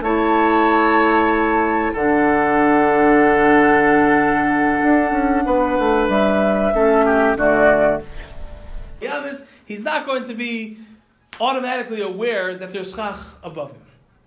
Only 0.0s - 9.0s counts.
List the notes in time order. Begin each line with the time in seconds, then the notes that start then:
0.00 A3 E4 C#5 A5
1.92 D3 D4 A4 F#5
4.82 D4
5.11 C#4
5.45 B3 B4
5.78 A3
6.08 G3 E5
6.73 A3 C#4 A4
7.05 G4
7.35 D3 A3 F#4 D5